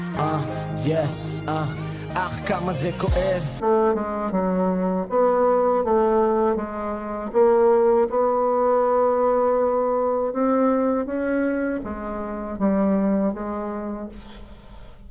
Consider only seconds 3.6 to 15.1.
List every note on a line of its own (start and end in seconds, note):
3.60 3.94 A3
3.94 4.31 G#3
4.31 5.06 F#3
5.09 5.84 B3
5.84 6.56 A3
6.56 7.31 G#3
7.32 8.07 A#3
8.10 10.33 B3
10.33 11.05 C4
11.05 11.80 C#4
11.84 12.58 G#3
12.58 13.33 G3
13.33 14.08 G#3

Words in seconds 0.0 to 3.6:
אה, Yeah, אה. אח כמה זה כואב,